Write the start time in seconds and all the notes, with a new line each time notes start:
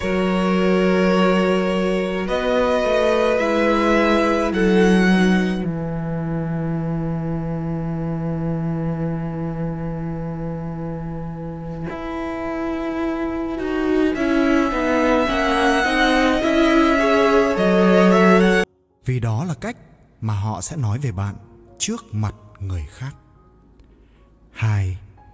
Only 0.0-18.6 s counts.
0.00 F#3 F#4 A#4 C#5
2.26 B3 B4 D#5
2.83 A3
3.38 G#3 E4 E5
4.51 F#3 A4 F#5
5.10 D#4 B4
5.64 E3 E4 G#5
11.89 E4
13.57 D#4 F#4
14.14 C#4 E4 E5
14.71 B3 D#4
15.26 A#3 C#4 F#5
15.83 C4 D#4 D#5
16.41 C#4 E4 E5
16.98 G#4 C#5
17.54 F#3 A4 D#5
18.12 E5
18.40 F#5